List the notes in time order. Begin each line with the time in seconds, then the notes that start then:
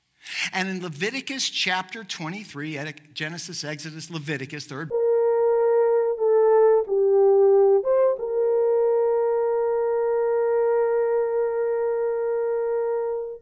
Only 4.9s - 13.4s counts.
4.90 A#4
6.18 A4
6.87 G4
7.83 C5
8.18 A#4